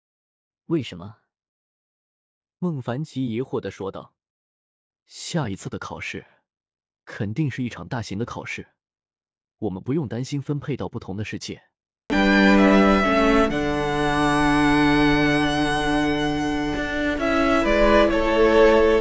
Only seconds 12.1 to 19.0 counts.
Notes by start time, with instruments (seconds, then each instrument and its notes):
12.10 cello G3, viola D4, violin B4 G5
12.57 violin E5
13.03 cello A3, viola C#4, violin A4
13.49 cello D3, viola D4, violin F#5
16.75 cello D4
17.17 cello C#4, viola E4, violin E5
17.61 cello G#3, violin B4 D5
18.10 cello A3, violin A4 C#5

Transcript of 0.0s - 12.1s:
为什么？孟凡奇疑惑的说道。下一次的考试，肯定是一场大型的考试，我们不用担心分配到不同的世界。